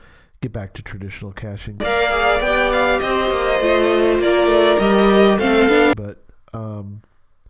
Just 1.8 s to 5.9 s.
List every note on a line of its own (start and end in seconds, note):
1.80 2.40 A#3
1.80 2.10 A#4
1.80 2.99 D5
1.80 2.41 F5
2.10 2.40 G#4
2.40 2.99 B3
2.40 3.61 G4
2.40 2.70 G5
2.72 2.99 F5
2.99 3.30 C4
2.99 4.22 C5
2.99 4.18 D#5
3.30 3.59 A#3
3.59 4.19 A3
3.59 4.80 F4
4.19 4.47 A#3
4.19 5.37 A#4
4.19 4.79 D5
4.47 4.76 A3
4.78 5.38 G3
4.78 5.39 G4
4.78 5.38 D#5
5.37 5.68 A3
5.37 5.68 C4
5.37 5.93 A4
5.37 5.93 F5
5.68 5.93 B3
5.68 5.93 D4